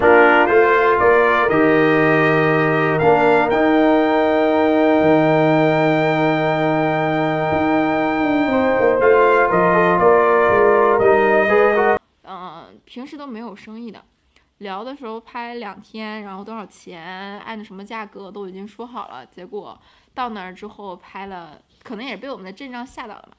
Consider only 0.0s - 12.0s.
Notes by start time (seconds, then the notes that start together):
0.00 A#3 D4 F4 A#4
0.46 A3 F4 C5
0.99 A#3 A#4 D5
1.49 D#3 G4 D#5
2.99 A#3 D4 F5
3.49 D#4 G5
5.00 D#3
7.51 D#4
8.23 D4
8.46 C4 C5
8.79 A#3
8.99 A3 F4 F5
9.49 F3 A#4 D#5
9.74 A4
9.99 A#3 A#4 D5
10.49 G#3
10.98 G3 D#4 D#5
11.48 G#3 G#4 B4
11.74 F#4 A#4